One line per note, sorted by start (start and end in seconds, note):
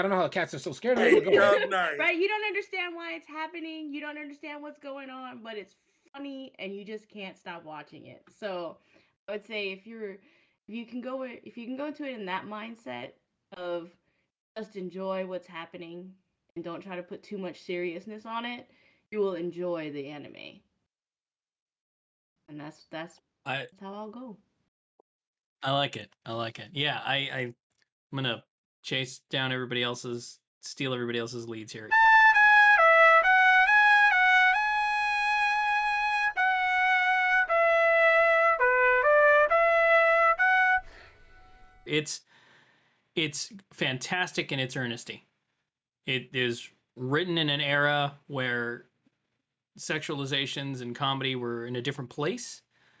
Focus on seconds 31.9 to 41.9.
31.90 32.34 A5
32.34 32.77 G#5
32.77 33.22 E5
33.23 33.66 F#5
33.66 34.11 G#5
34.11 34.53 F#5
34.53 36.32 G#5
36.36 37.47 F#5
37.48 38.59 E5
38.59 39.03 B4
39.03 39.48 D5
39.49 40.37 E5
40.37 40.82 F#5